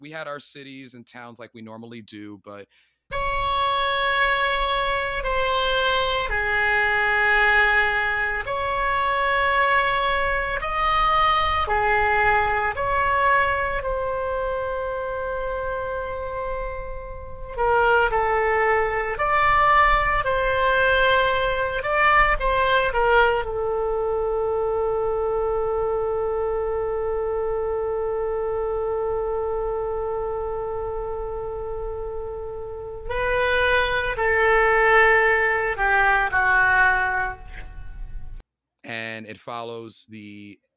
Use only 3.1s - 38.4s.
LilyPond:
\new Staff \with { instrumentName = "oboe" } { \time 4/4 \tempo 4 = 56 cis''2 c''4 gis'4~ | gis'4 cis''2 dis''4 | gis'4 cis''4 c''2~ | c''4. ais'8 a'4 d''4 |
c''4. d''8 c''8 ais'8 a'4~ | a'1~ | a'1 | b'4 a'4. g'8 fis'4 | }